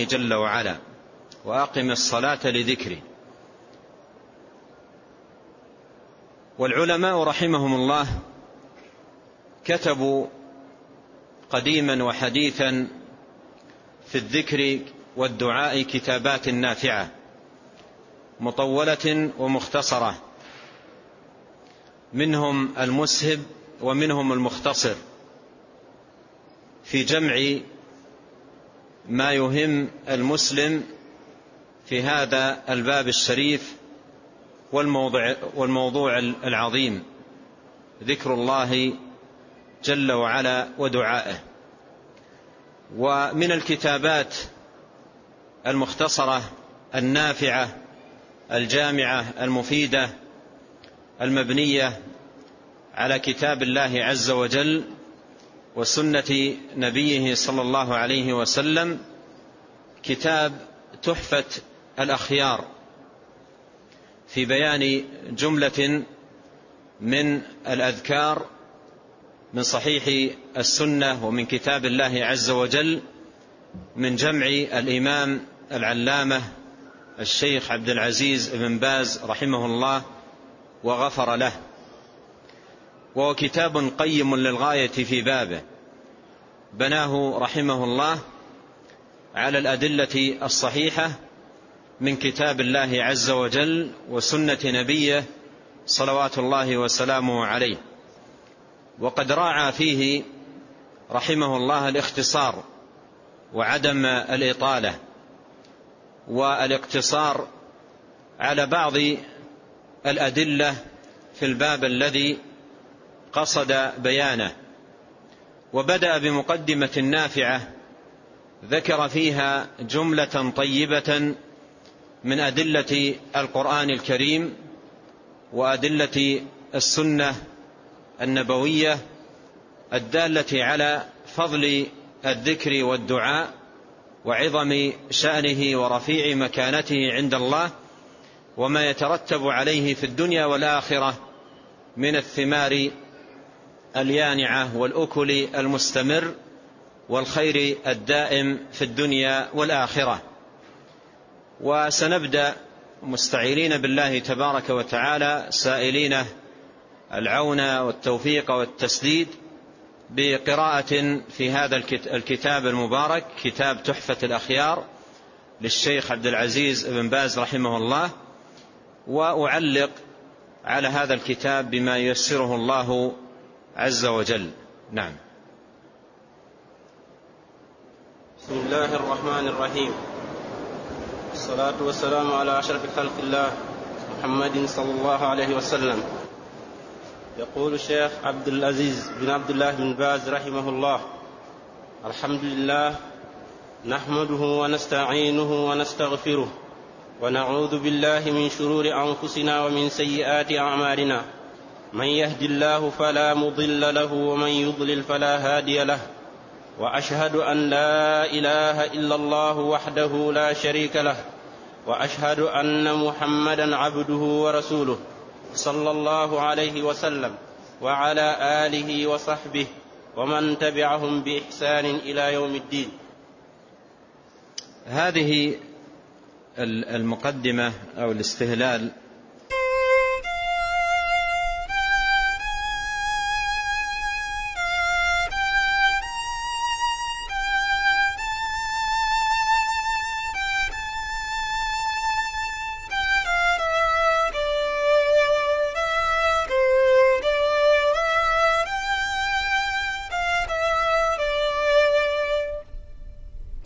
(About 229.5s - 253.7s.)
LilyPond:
\new Staff \with { instrumentName = "violin" } { \time 4/4 \tempo 4 = 83 c''4 f''2 g''4 | gis''2. f''4 | g''4 ais''4.~ ais''16 g''4~ g''16 | a''2. g''8 a''8~ |
a''2~ a''8 g''8 f''8 e''8~ | e''8 d''2 e''4 c''8~ | c''8 d''4 e''4 g''4.~ | g''8 f''8 e''4 d''2 | }